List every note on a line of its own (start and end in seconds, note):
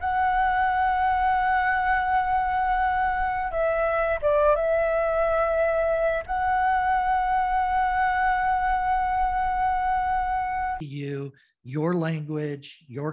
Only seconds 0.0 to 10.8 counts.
0.00 3.51 F#5
3.51 4.19 E5
4.22 4.55 D5
4.55 6.24 E5
6.26 10.80 F#5